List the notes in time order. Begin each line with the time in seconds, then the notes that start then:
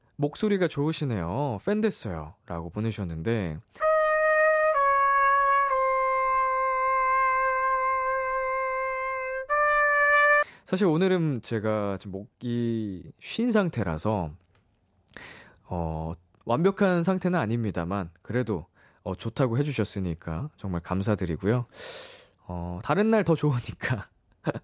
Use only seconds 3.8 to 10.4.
3.80 D#5
4.74 C#5
5.69 C5
9.48 D5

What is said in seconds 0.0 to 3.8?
목소리가 좋으시네요. 팬 됐어요. 라고 보내주셨는데,